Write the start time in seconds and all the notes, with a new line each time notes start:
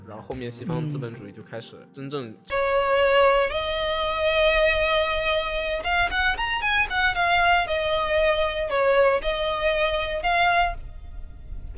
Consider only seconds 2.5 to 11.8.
2.50 C#5
3.50 D#5
5.83 F5
6.10 F#5
6.37 A#5
6.61 G#5
6.89 F#5
7.15 F5
7.67 D#5
8.70 C#5
9.22 D#5
10.22 F5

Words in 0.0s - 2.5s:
然后后面西方资本主义就开始真正